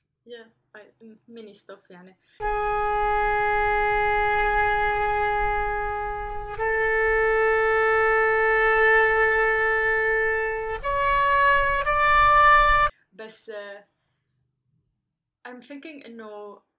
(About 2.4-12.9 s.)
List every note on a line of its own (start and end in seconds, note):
2.40 6.57 G#4
6.57 10.78 A4
10.82 11.85 C#5
11.85 12.90 D5